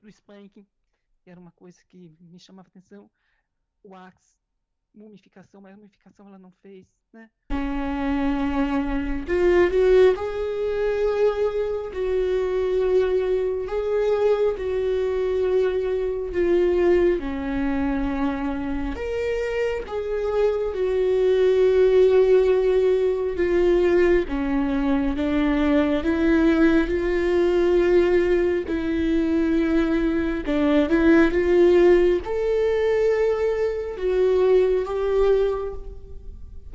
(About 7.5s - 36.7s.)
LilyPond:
\new Staff \with { instrumentName = "viola" } { \time 4/4 \tempo 4 = 68 cis'2 f'8 fis'8 gis'4~ | gis'4 fis'2 gis'4 | fis'2 f'4 cis'4~ | cis'4 ais'4 gis'4 fis'4~ |
fis'2 f'4 cis'4 | d'4 e'4 f'2 | e'2 d'8 e'8 f'4 | a'2 fis'4 g'4 | }